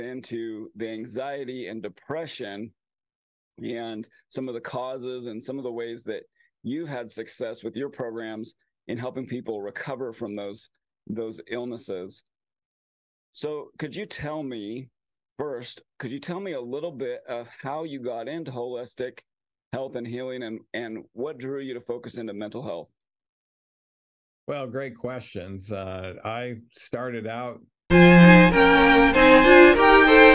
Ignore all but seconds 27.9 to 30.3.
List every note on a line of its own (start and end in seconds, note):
27.90 28.52 F3
27.90 28.20 F4
27.90 28.50 C5
27.90 28.52 G#5
28.20 28.51 D#4
28.50 29.14 A#3
28.50 29.14 C#4
28.50 29.12 A#4
28.50 29.13 G5
29.12 29.44 C4
29.12 29.44 D#4
29.12 29.73 C5
29.12 29.75 G#5
29.44 29.75 D4
29.44 29.75 F4
29.73 30.34 D#4
29.73 30.06 G4
29.73 30.04 A#4
29.73 30.34 G5
30.06 30.34 A4
30.06 30.34 C5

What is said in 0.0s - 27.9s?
into the anxiety and depression and some of the causes and some of the ways that you've had success with your programs in helping people recover from those those illnesses. So, could you tell me first, could you tell me a little bit of how you got into holistic health and healing and, and what drew you to focus into mental health? Well, great questions. Uh, I started out